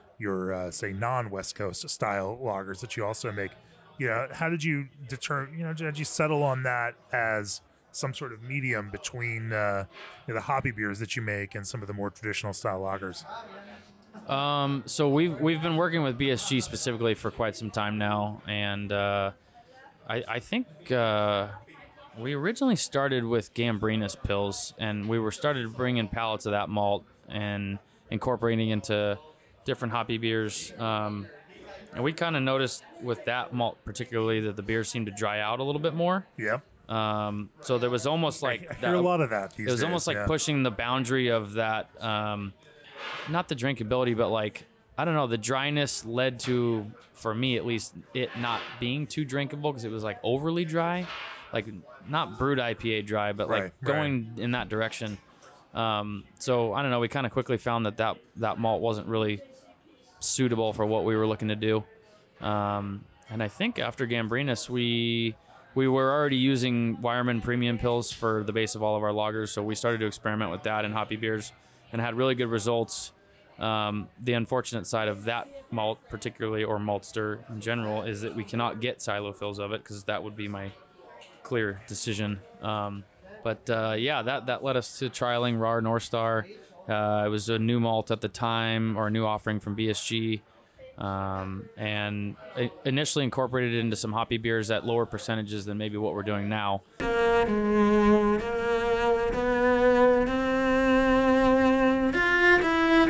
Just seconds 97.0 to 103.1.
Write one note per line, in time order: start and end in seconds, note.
97.00 97.46 A#3
97.46 98.39 G#3
98.39 99.33 A#3
99.34 100.27 B3
100.27 102.13 C4
102.13 102.60 F4
102.62 103.09 E4